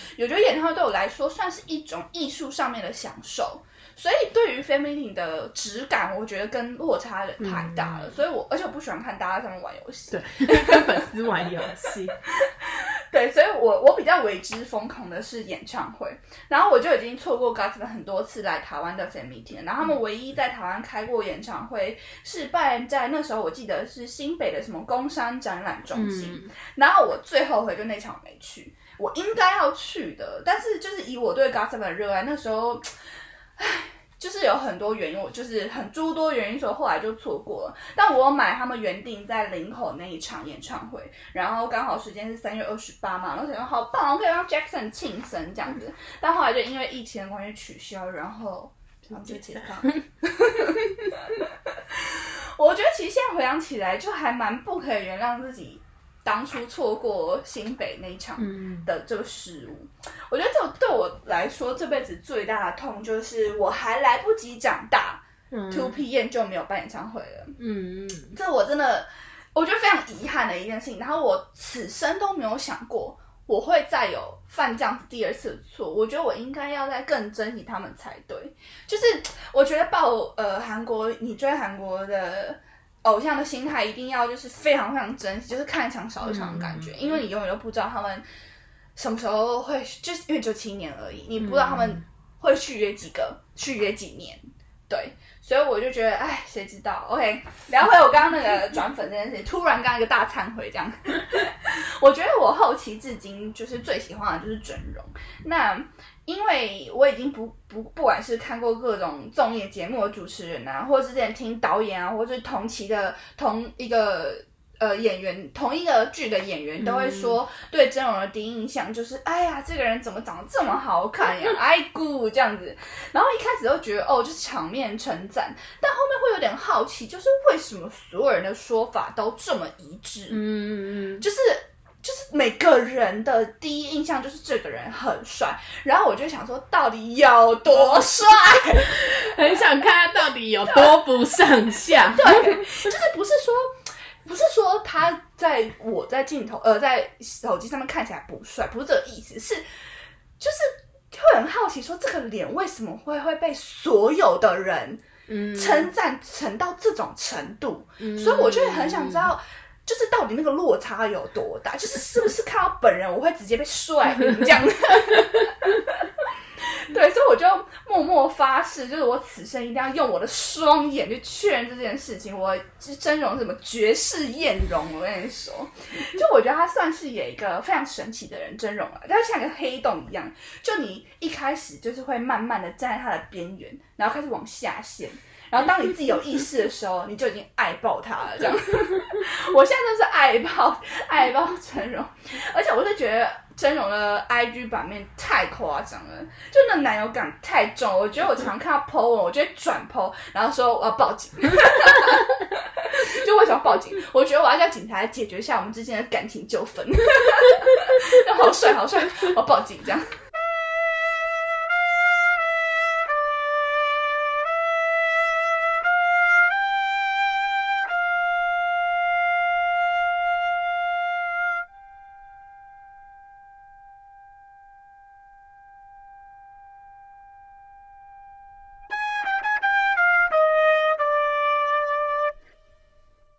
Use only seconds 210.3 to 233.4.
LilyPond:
\new Staff \with { instrumentName = "trumpet" } { \time 4/4 \tempo 4 = 87 e''2 f''4 e''4 | d''2 e''2 | f''4 g''2 f''4~ | f''1~ |
f''8 g''2.~ g''8~ | g''1~ | g''2. gis''8 g''16 gis''16 | g''8 f''8 dis''4 d''2 | }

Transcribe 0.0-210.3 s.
我觉得演唱会对我来说算是一种艺术上面的享受。所以对于 fan meeting 的质感，我觉得跟落差太大了。所以我而且我不喜欢看大家在上面玩游戏。对，跟粉丝玩游戏，对，所以我我比较为之疯狂的是演唱会，然后我就已经错过 Gossip 很多次来台湾的 fan meeting，了然后他们唯一在台湾开过演唱会是办在那时候我记得是新北的什么工商展览中心，嗯然后我最后悔就那场没去，我应该要去的，但是就是以我对 Gossip 的热爱，那时候，唉。就是有很多原因，我就是很诸多原因，所以后来就错过了。但我有买他们原定在林口那一场演唱会，然后刚好时间是三月二十八嘛，然后想说好棒，我可以让 Jackson 庆生这样子。但后来就因为疫情的关系取消，然后就解放。我觉得其实现在回想起来，就还蛮不可以原谅自己当初错过新北那一场嗯的这个失误。我觉得这对我来说，这辈子最大的痛就是我还来不及长大、嗯 t o PM 就没有办演唱会了。嗯嗯这我真的我觉得非常遗憾的一件事情。然后我此生都没有想过我会再有犯这样子第二次的错。我觉得我应该要再更珍惜他们才对。就是我觉得报呃韩国，你追韩国的。偶像的心态一定要就是非常非常珍惜，就是看一场少一场的感觉，因为你永远都不知道他们什么时候会，就是因为就七年而已，你不知道他们会续约几个，续约几年，对，所以我就觉得，哎，谁知道？OK，聊回我刚刚那个转粉这件事情， 突然刚刚一个大忏悔这样。我觉得我后期至今就是最喜欢的就是整容。那因为我已经不不不管是看过各种综艺节目的主持人啊，或者之前听导演啊，或者是同期的同一个。呃，演员同一个剧的演员都会说，对真容的第一印象就是，哎呀，这个人怎么长得这么好看呀？哎姑这样子。然后一开始都觉得，哦，就是场面称赞，但后面会有点好奇，就是为什么所有人的说法都这么一致？嗯嗯就是就是每个人的第一印象就是这个人很帅，然后我就想说，到底有多帅？很想看他到底有多不上相。对，就是不是说。不是说他在我在镜头呃在手机上面看起来不帅，不是这个意思，是就是会很好奇说这个脸为什么会会被所有的人嗯称赞成到这种程度，嗯所以我就会很想知道。就是到底那个落差有多大？就是是不是看到本人我会直接被帅晕这样？对，所以我就默默发誓，就是我此生一定要用我的双眼去确认这件事情。我是真容什么绝世艳容，我跟你说，就我觉得他算是有一个非常神奇的人，真容啊，他像一个黑洞一样，就你一开始就是会慢慢的站在他的边缘，然后开始往下陷。然后当你自己有意识的时候，你就已经爱爆他了。这样，我现在就是爱爆爱爆真容，而且我是觉得真容的 IG 版面太夸张了，就那男友感太重。我觉得我常看到 po 文，我就会转 po，然后说我要报警。就为什么要报警？我觉得我要叫警察来解决一下我们之间的感情纠纷。好帅，好帅，我要报警这样。